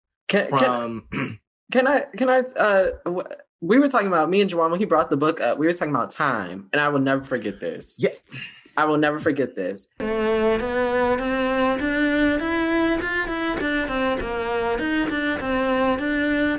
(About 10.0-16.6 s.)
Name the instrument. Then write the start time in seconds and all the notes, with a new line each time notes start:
cello
10.00 A3
10.60 B3
11.18 C4
11.79 D4
12.39 E4
13.01 F4
13.28 E4
13.60 D4
13.88 C4
14.20 A#3
14.78 D#4
15.09 D4
15.40 C4
15.98 D4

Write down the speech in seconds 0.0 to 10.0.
Can, can, from can I can I uh w- we were talking about me and JeJuan when he brought the book up, we were talking about time, and I will never forget this. Yeah. I will never forget this.